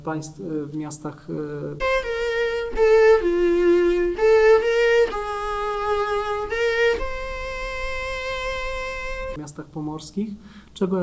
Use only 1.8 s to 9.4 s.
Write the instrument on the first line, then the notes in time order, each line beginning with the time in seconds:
viola
1.80 C5
2.03 A#4
2.76 A4
3.21 F4
4.17 A4
4.62 A#4
5.10 G#4
6.50 A#4
6.98 C5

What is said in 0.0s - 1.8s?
państw, w miastach, w